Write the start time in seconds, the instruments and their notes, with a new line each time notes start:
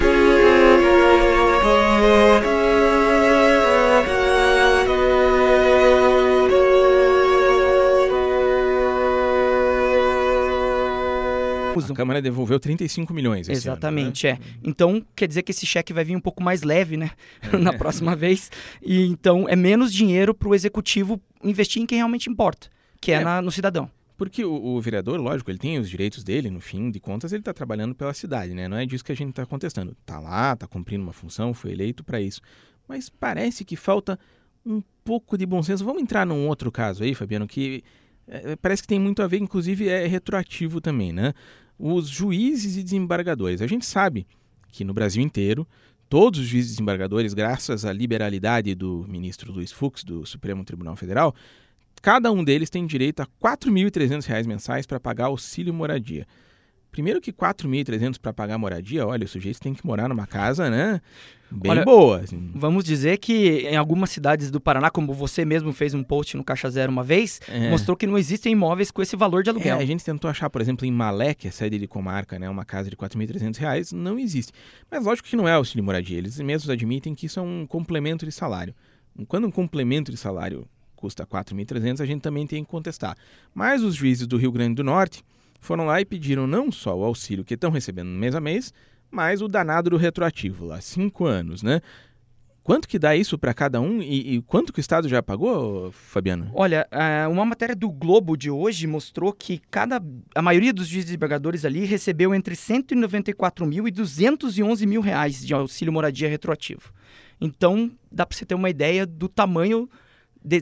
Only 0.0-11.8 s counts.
0.00 cello C#4, viola F4, violin G#4 C#5
0.42 cello C4
0.80 cello A#3, violin A#4
1.21 violin C#5
1.61 cello G#3, viola G#4, violin D#5
2.01 violin C5
2.41 cello C#4, violin C#5 E5
3.63 cello B3
4.06 cello A#3, viola F#4, violin F#5
4.85 cello B3, violin B4 D#5
6.49 cello A#3, violin C#5
8.09 cello B3, violin B4 D#5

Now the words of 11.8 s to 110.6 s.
usam. A Câmara devolveu 35 milhões. Exatamente, ano, né? é. Então, quer dizer que esse cheque vai vir um pouco mais leve, né? É. Na próxima vez. E então é menos dinheiro para o executivo investir em quem realmente importa, que é, é. Na, no cidadão. Porque o, o, vereador, lógico, ele tem os direitos dele, no fim de contas, ele está trabalhando pela cidade, né? Não é disso que a gente está contestando. Está lá, está cumprindo uma função, foi eleito para isso. Mas parece que falta um pouco de bom senso. Vamos entrar num outro caso aí, Fabiano, que é, parece que tem muito a ver, inclusive é retroativo também, né? Os juízes e desembargadores. A gente sabe que no Brasil inteiro, todos os juízes e desembargadores, graças à liberalidade do ministro Luiz Fux, do Supremo Tribunal Federal, Cada um deles tem direito a R$ 4.300 mensais para pagar auxílio moradia. Primeiro que 4.300 para pagar moradia, olha, o sujeito tem que morar numa casa, né? Bem olha, boa. Assim. Vamos dizer que em algumas cidades do Paraná, como você mesmo fez um post no Caixa Zero uma vez, é. mostrou que não existem imóveis com esse valor de aluguel. É, a gente tentou achar, por exemplo, em Malé, que é sede de comarca, né, uma casa de R$ 4.300, não existe. Mas lógico que não é auxílio moradia. Eles mesmos admitem que isso é um complemento de salário. Quando um complemento de salário custa 4.300, a gente também tem que contestar. Mas os juízes do Rio Grande do Norte foram lá e pediram não só o auxílio que estão recebendo mês a mês, mas o danado do retroativo, lá, cinco anos, né? Quanto que dá isso para cada um e, e, quanto que o Estado já pagou, Fabiano? Olha, uma matéria do Globo de hoje mostrou que cada, a maioria dos juízes desembargadores ali recebeu entre 194 mil e 211 mil reais de auxílio moradia retroativo. Então, dá para você ter uma ideia do tamanho de,